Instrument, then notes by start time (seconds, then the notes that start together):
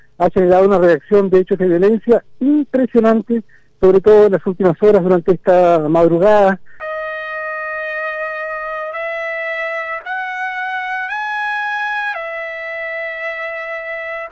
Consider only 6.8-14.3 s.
trumpet
6.80 D#5
8.92 E5
10.04 F#5
11.09 G#5
12.14 E5